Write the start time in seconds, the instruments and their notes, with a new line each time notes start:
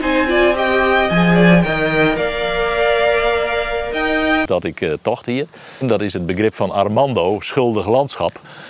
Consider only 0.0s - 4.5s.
0.00 cello C4, viola D#4, violin C5 G#5
0.27 viola F4, violin D5
0.55 viola G4, violin D#5 G5
1.09 cello F3, viola G#4, violin G#5
1.34 violin D5
1.62 cello D#3, viola A#4, violin D#5 G5
2.16 cello A#3, violin D5 F5
3.91 cello D#4, violin D#5 G5